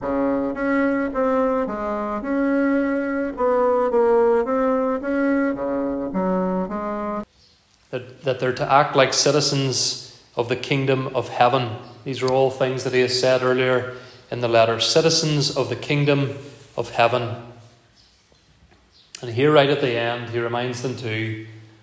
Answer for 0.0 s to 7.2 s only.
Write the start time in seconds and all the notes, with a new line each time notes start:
0.01 C#3
0.54 C#4
1.14 C4
1.67 G#3
2.21 C#4
3.36 B3
3.90 A#3
4.44 C4
5.01 C#4
5.54 C#3
6.13 F#3
6.68 G#3